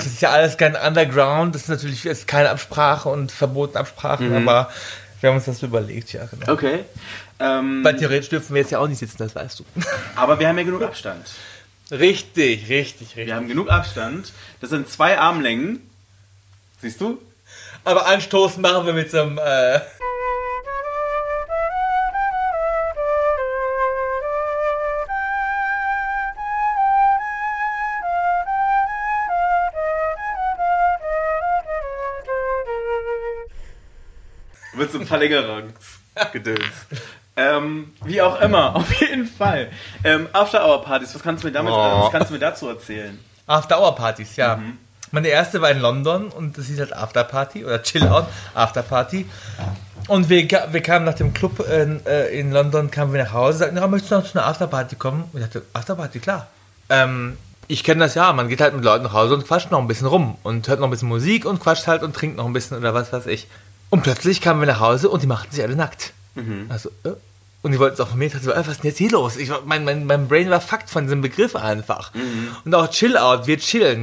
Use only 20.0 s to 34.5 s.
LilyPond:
\new Staff \with { instrumentName = "flute" } { \time 4/4 \tempo 4 = 142 b'4. cis''8 d''4. e''8 | fis''4 g''8 fis''8 e''4 d''4 | c''2 d''2 | g''2. gis''4 |
g''4 gis''2 f''4 | g''4 gis''4 f''4 dis''4 | gis''8 fis''8 f''4 dis''4 f''8 dis''8 | cis''4 c''4 ais'2 | }